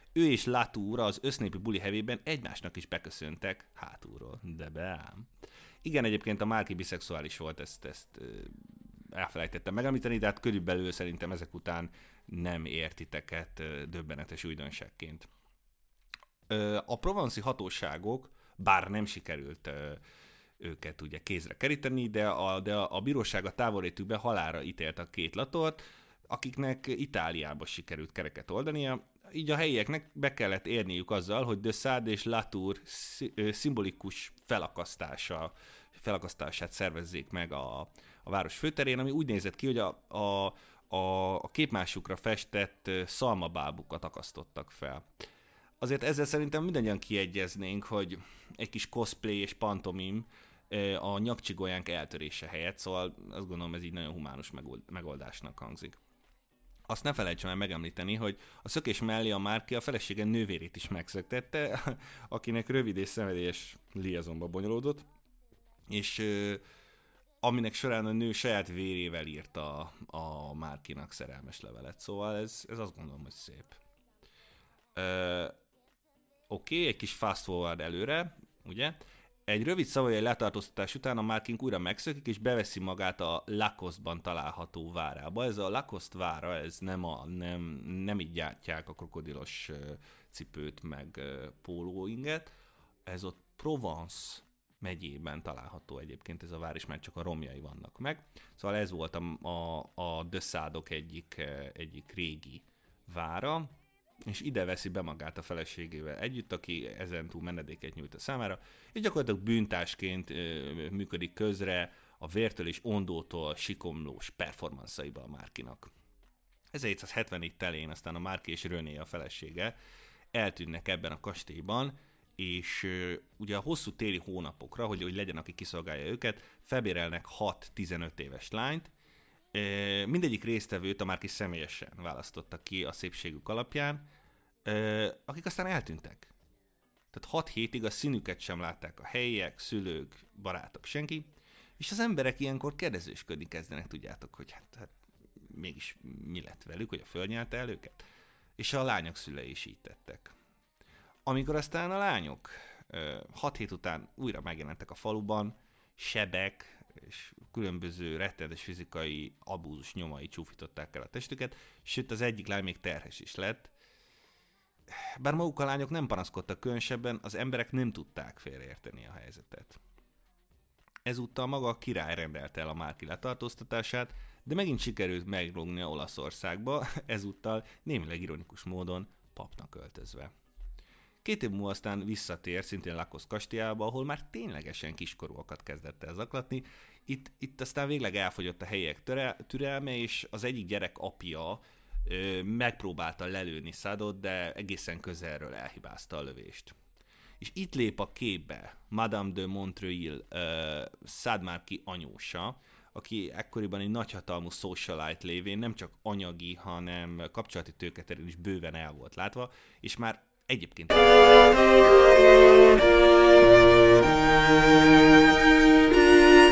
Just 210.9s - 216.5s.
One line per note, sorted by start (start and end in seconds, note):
210.90 211.53 B3
210.90 211.54 G#4
210.90 211.51 D5
210.90 211.55 F5
211.51 211.84 C4
211.51 212.14 G4
211.51 212.76 C5
211.51 212.78 D#5
211.87 212.16 A#3
212.14 212.78 A3
212.14 212.77 F#4
212.78 213.41 A#3
212.78 214.03 F4
212.78 216.51 A#4
212.78 214.02 D5
213.42 214.04 A#2
214.02 215.29 D#3
214.02 215.91 D#4
214.02 215.89 G5
215.29 215.91 D#4
215.91 216.51 D4
215.91 216.51 F4
215.91 216.51 A#5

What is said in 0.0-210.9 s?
ő és Latúra az össznépi buli hevében egymásnak is beköszöntek hátulról. De beám. Igen, egyébként a Márki biszexuális volt, ezt, ezt elfelejtettem megemlíteni, de hát körülbelül szerintem ezek után nem értiteket döbbenetes újdonságként. A provanci hatóságok, bár nem sikerült őket ugye kézre keríteni, de a, de a bíróság a távolrétükbe halára ítélt a két latort, akiknek Itáliába sikerült kereket oldania, így a helyieknek be kellett érniük azzal, hogy de Sade és Latour szimbolikus felakasztása, felakasztását szervezzék meg a, a város főterén, ami úgy nézett ki, hogy a, a, a, a képmásukra festett szalmabábukat akasztottak fel. Azért ezzel szerintem mindannyian kiegyeznénk, hogy egy kis cosplay és pantomim a nyakcsigolyánk eltörése helyett, szóval azt gondolom ez így nagyon humánus megoldásnak hangzik. Azt ne felejtsem el megemlíteni, hogy a szökés mellé a Márki a felesége nővérét is megszöktette, akinek rövid és szenvedélyes liazonba bonyolódott, és aminek során a nő saját vérével írta a Márkinak szerelmes levelet, szóval ez, ez azt gondolom, hogy szép. Oké, okay, egy kis fast forward előre, ugye? Egy rövid szavai letartóztatás után a Marking újra megszökik, és beveszi magát a Lacoste-ban található várába. Ez a Lacoste vára, ez nem, a, nem, nem így gyártják a krokodilos cipőt, meg pólóinget. Ez ott Provence megyében található egyébként ez a vár, és már csak a romjai vannak meg. Szóval ez volt a, a, a egyik, egyik régi vára, és ide veszi be magát a feleségével együtt, aki ezentúl menedéket nyújt a számára, és gyakorlatilag bűntásként működik közre a vértől és ondótól sikomlós performanszaiba a Márkinak. 1774 telén aztán a Márki és René a felesége eltűnnek ebben a kastélyban, és ugye a hosszú téli hónapokra, hogy, hogy legyen, aki kiszolgálja őket, felbérelnek 6-15 éves lányt, mindegyik résztvevőt a Márki személyesen választotta ki a szépségük alapján, akik aztán eltűntek. Tehát 6 hétig a színüket sem látták a helyiek, szülők, barátok, senki, és az emberek ilyenkor kérdezősködni kezdenek, tudjátok, hogy hát, hát mégis mi lett velük, hogy a földnyelte el őket. És a lányok szülei is így tettek. Amikor aztán a lányok 6 hét után újra megjelentek a faluban, sebek, és különböző rettenetes fizikai abúzus nyomai csúfították el a testüket, sőt az egyik lány még terhes is lett. Bár maguk a lányok nem panaszkodtak különösebben, az emberek nem tudták félreérteni a helyzetet. Ezúttal maga a király rendelte el a Márki letartóztatását, de megint sikerült megrogni Olaszországba, ezúttal némileg ironikus módon papnak öltözve. Két év múlva aztán visszatér szintén Lakosz kastélyába, ahol már ténylegesen kiskorúakat kezdett el zaklatni. Itt, itt aztán végleg elfogyott a helyek türelme, és az egyik gyerek apja ö, megpróbálta lelőni Szadot, de egészen közelről elhibázta a lövést. És itt lép a képbe Madame de Montreuil uh, Szádmárki anyósa, aki ekkoriban egy nagyhatalmú socialite lévén nem csak anyagi, hanem kapcsolati tőketerén is bőven el volt látva, és már egyébként